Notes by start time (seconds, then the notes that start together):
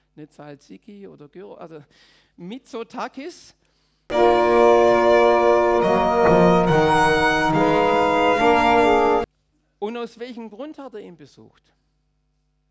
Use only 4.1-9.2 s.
4.10 A#3 F4 A#4 D5
5.81 F#3 A#3 D#5
6.28 F3
6.67 D#3 D#4 F#5
7.53 G#3 B4 F5
8.35 A#3 D4 A#4
8.80 G#4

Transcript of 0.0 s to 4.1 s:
nicht Salziki oder Gyro, also Mitsotakis